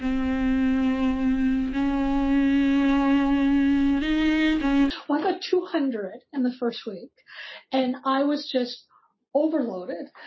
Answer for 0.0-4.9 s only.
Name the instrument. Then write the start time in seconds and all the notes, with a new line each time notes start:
viola
0.00 C4
1.73 C#4
4.01 D#4
4.60 C#4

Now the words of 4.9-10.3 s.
Well, I got 200 in the first week. And I was just overloaded